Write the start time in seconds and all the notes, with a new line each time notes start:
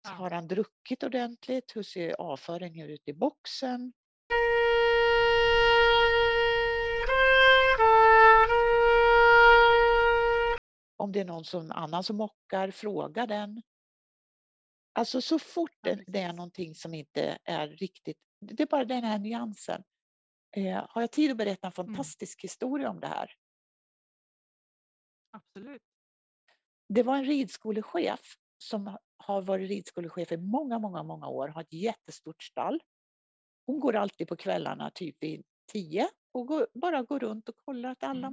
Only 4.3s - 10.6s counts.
4.30 A#4
7.07 C5
7.78 A4
8.47 A#4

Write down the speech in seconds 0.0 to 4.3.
Ja. Har han druckit ordentligt? Hur ser avföringen ut i boxen?